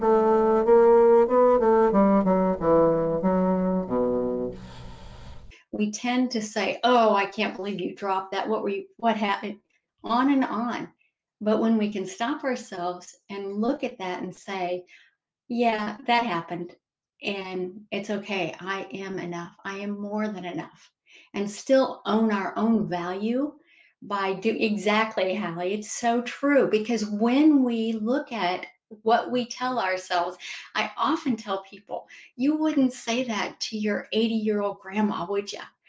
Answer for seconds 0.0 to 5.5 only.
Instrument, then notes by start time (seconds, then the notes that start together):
bassoon
0.00 A3
0.65 A#3
1.27 B3
1.59 A3
1.91 G3
2.24 F#3
2.60 E3
3.22 F#3
3.86 B2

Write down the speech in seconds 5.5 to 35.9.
we tend to say, Oh, I can't believe you dropped that. What were you, what happened? On and on. But when we can stop ourselves and look at that and say, yeah, that happened. And it's okay. I am enough. I am more than enough. And still own our own value by do exactly, Hallie. It's so true because when we look at what we tell ourselves, I often tell people, you wouldn't say that to your 80 year old grandma, would you?